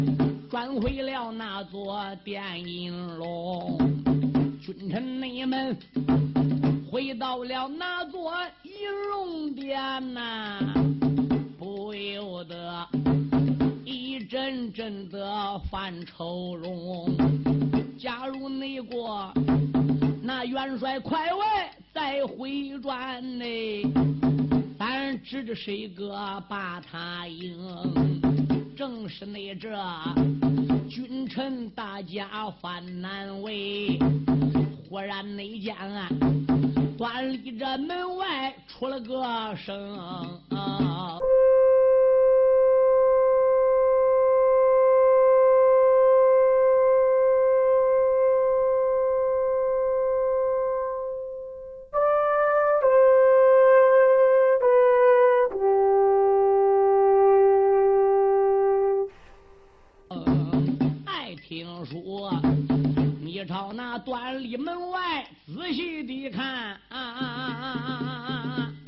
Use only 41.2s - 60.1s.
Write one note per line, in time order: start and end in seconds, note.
41.20 51.92 C5
51.92 52.82 D5
52.82 54.60 C5
54.60 55.50 B4
55.51 59.09 G4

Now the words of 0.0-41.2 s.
转回了那座殿银龙。君臣你们回到了那座银龙殿呐，不由得。一阵阵的犯愁容。假如你过那元帅快外再回转呢，咱指着谁个把他赢？正是那这君臣大家犯难为。忽然内间啊，端立着门外出了个声。